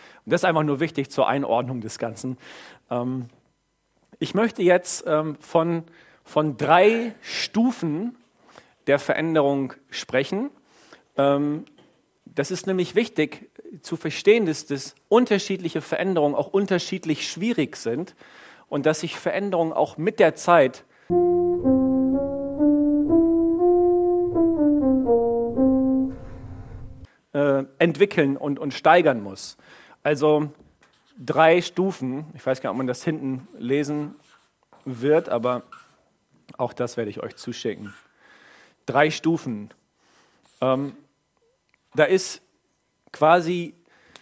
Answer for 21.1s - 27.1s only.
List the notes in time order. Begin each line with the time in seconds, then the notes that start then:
21.10 F4
21.63 C4
22.11 C#4
22.57 D4
23.09 E4
23.58 F4
24.34 E4
24.56 D4
24.80 C4
25.05 A#3
25.56 C4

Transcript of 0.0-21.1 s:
Und das ist einfach nur wichtig zur Einordnung des Ganzen. Ähm, ich möchte jetzt ähm, von, von drei Stufen der Veränderung sprechen. Ähm, das ist nämlich wichtig zu verstehen, dass, dass unterschiedliche Veränderungen auch unterschiedlich schwierig sind und dass sich Veränderungen auch mit der Zeit